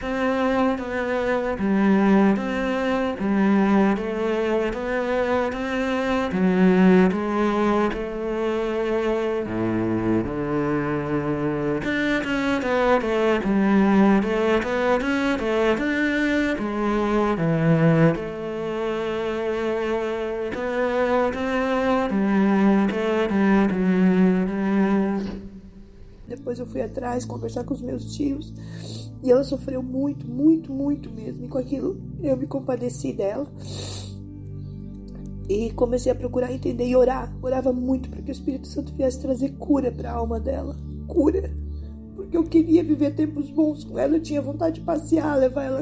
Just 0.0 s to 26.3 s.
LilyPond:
\new Staff \with { instrumentName = "cello" } { \time 4/4 \tempo 4 = 76 c'4 b4 g4 c'4 | g4 a4 b4 c'4 | fis4 gis4 a2 | a,4 d2 d'8 cis'8 |
b8 a8 g4 a8 b8 cis'8 a8 | d'4 gis4 e4 a4~ | a2 b4 c'4 | g4 a8 g8 fis4 g4 | }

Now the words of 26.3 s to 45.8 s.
Depois eu fui atrás conversar com os meus tios. E ela sofreu muito, muito, muito mesmo. E com aquilo eu me compadeci dela. E comecei a procurar entender e orar. Orava muito para que o Espírito Santo viesse trazer cura para a alma dela. Cura porque eu queria viver tempos bons com ela, eu tinha vontade de passear, levar ela